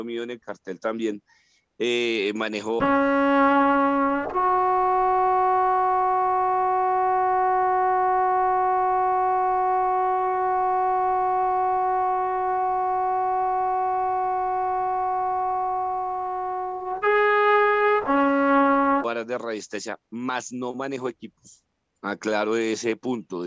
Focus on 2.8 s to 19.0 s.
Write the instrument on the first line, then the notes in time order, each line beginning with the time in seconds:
trombone
2.80 C#4
4.30 F#4
17.02 G#4
18.05 C#4